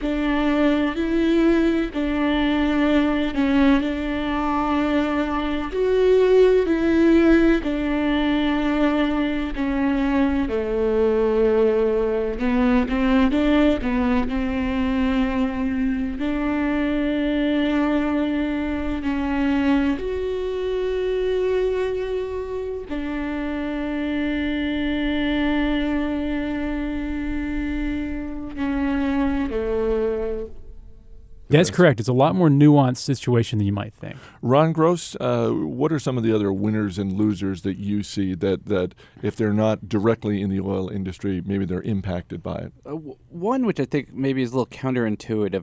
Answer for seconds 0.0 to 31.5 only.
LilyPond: \new Staff \with { instrumentName = "viola" } { \time 4/4 \tempo 4 = 63 d'4 e'4 d'4. cis'8 | d'2 fis'4 e'4 | d'2 cis'4 a4~ | a4 b8 c'8 d'8 b8 c'4~ |
c'4 d'2. | cis'4 fis'2. | d'1~ | d'2 cis'4 a4 | }